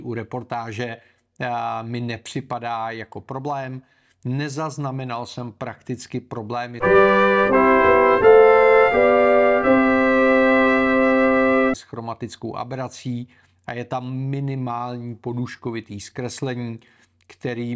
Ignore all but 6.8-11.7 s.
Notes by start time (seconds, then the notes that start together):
6.80 G3 G4 B4 D5
7.48 C4 E4 G4 C5
7.84 B3
8.20 A3 A4 C5 F5
8.91 B3 G4 D5
9.63 C4 C5 E5